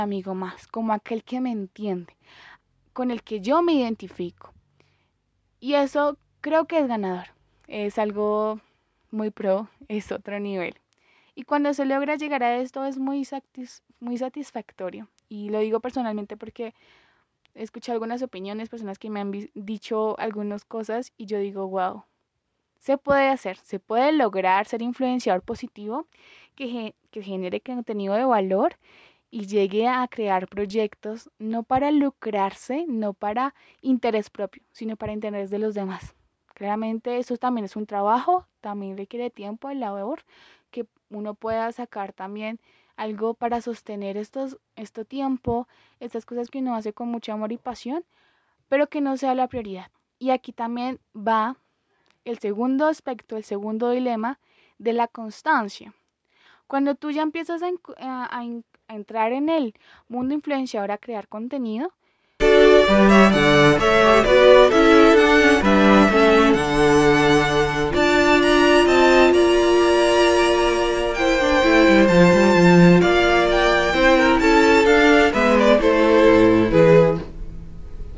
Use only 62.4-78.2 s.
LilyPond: <<
  \new Staff \with { instrumentName = "violin" } { \time 4/4 \tempo 4 = 130 d''4. e''8 fis''4 e''4 | d''4 e''4 fis''4 e''4~ | e''4 fis''2. | a''4 ais''4 a''4 ais''4~ |
ais''2. g''4~ | g''4 a''2 f''4 | g''2 a''4 f''4 | e''8 d''8 c''2 b'4 | }
  \new Staff \with { instrumentName = "violin" } { \time 4/4 a'4 b'8 cis''8 d''4 cis''4 | b'4 a'2 b'4 | a'1 | d''2 dis''4 d''4~ |
d''2. c''4~ | c''2. d''4~ | d''4 c''8 ais'8 a'2 | b'4 a'2 gis'4 | }
  \new Staff \with { instrumentName = "viola" } { \time 4/4 fis'4 g'4 a'4. g'8 | fis'4 e'4 d'8 cis'8 d'4 | cis'4 d'2. | f'1~ |
f'2. e'8 d'8 | e'4 f'2.~ | f'4 e'2 d'4 | b4 e'2. | }
  \new Staff \with { instrumentName = "cello" } { \time 4/4 d'4 g4 d4 a4 | b4 cis'4 d'4 g4 | a4 d2. | d'2 c'4 ais4~ |
ais1 | a8 g8 f8 g8 f4 ais4~ | ais4 c'4 cis'4 d'4 | gis4 a4 a,4 e4 | }
>>